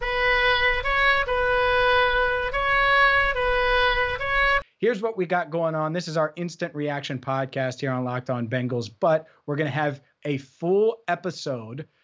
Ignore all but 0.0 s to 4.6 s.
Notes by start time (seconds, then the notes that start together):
0.01 B4
0.83 C#5
1.26 B4
2.52 C#5
3.34 B4
4.19 C#5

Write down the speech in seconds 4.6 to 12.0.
Here's what we got going on. This is our instant reaction podcast here on Locked On Bengals, but we're going to have a full episode